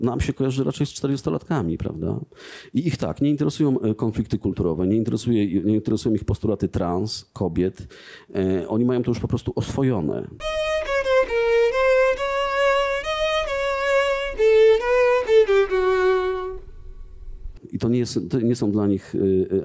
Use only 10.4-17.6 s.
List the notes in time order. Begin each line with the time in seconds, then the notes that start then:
10.40 D#5
10.86 C#5
11.04 C5
11.28 A#4
11.72 C5
12.17 C#5
13.03 D#5
13.46 C#5
14.37 A4
14.80 B4
15.26 A4
15.47 G4
15.69 F#4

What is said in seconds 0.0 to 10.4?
nam się kojarzy raczej z 40-latkami, prawda? I ich tak, nie interesują e, konflikty kulturowe, nie, interesuje, nie interesują ich postulaty trans, kobiet. E, oni mają to już po prostu oswojone